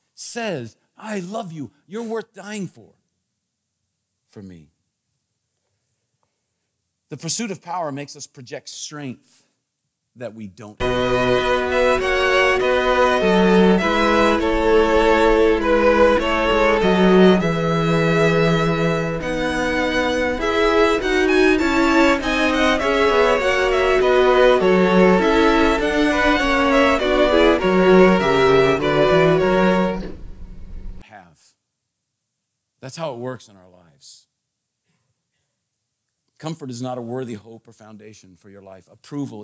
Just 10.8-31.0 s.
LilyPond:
<<
  \new Staff \with { instrumentName = "violin" } { \time 4/4 \tempo 4 = 100 dis''4. e''8 fis''4 dis''4~ | dis''4 e''4 cis''2 | b'4 cis''4 dis''4 e''4~ | e''2 fis''2 |
e''4 fis''8 gis''8 a''4 gis''8 fis''8 | e''4 fis''8 e''8 dis''4 cis''4 | e''4 fis''4. e''8 d''4 | cis''4 e''4 d''4 cis''4 | }
  \new Staff \with { instrumentName = "violin" } { \time 4/4 b'2 cis''4 b'4 | a'4 b'4 a'2 | b'4 a'2 b'4~ | b'1~ |
b'2 cis''4 dis''4 | cis''2 b'4 a'4~ | a'4. b'8 cis''4 fis'8 gis'8 | ais'2 b'4 ais'4 | }
  \new Staff \with { instrumentName = "viola" } { \time 4/4 fis'1~ | fis'4 e'2.~ | e'2 fis'4 gis'4~ | gis'2 dis'2 |
gis'4 fis'4 e'4 dis'4 | gis'4 fis'2. | e'4 d'4 cis'4 d'8 e'8 | fis'4 g'4 fis'2 | }
  \new Staff \with { instrumentName = "cello" } { \time 4/4 b,4 b4 ais4 b4 | fis4 gis4 a2 | gis4 a8 gis8 fis4 e4~ | e2 b2 |
e'4 dis'4 cis'4 c'4 | cis'8 b8 ais4 b4 fis4 | cis'4 d'4 ais4 b4 | fis4 cis4 d8 e8 fis4 | }
>>